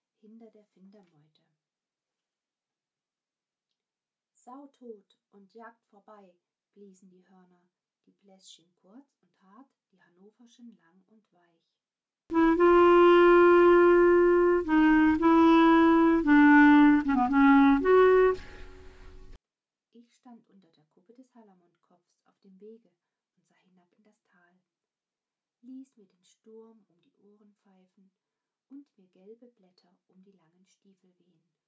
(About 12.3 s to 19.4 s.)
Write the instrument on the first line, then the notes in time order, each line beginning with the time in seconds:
clarinet
12.30 E4
12.56 F4
14.64 D#4
15.19 E4
16.23 D4
17.04 C#4
17.15 B3
17.28 C#4
17.81 F#4